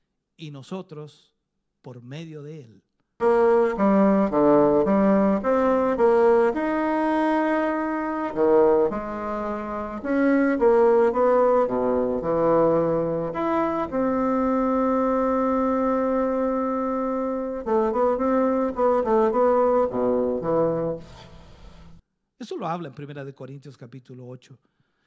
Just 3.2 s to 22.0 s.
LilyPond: \new Staff \with { instrumentName = "bassoon" } { \time 4/4 \tempo 4 = 108 ais4 g4 d4 g4 | c'4 ais4 dis'2~ | dis'4~ dis'16 dis4 gis4.~ gis16~ | gis16 cis'4 ais4 b4 b,8.~ |
b,16 e2 e'4 c'8.~ | c'1~ | c'2 a8 b8 c'4 | b8 a8 b4 b,4 e4 | }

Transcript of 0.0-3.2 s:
y nosotros por medio de Él.